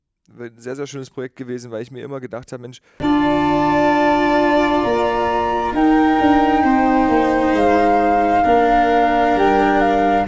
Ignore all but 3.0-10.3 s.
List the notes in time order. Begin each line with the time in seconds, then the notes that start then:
3.00 D4 F4 D5 A5
4.82 A#3 A#5
5.72 D#4 A#4 G5
6.20 D4
6.63 C4 C5
7.08 A#3
7.52 G#3 F5
8.43 A#3 D4 A#4
9.35 G3 G5
9.80 F5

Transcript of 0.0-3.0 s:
ein sehr, sehr schönes Projekt gewesen, weil ich mir immer gedacht habe, Mensch,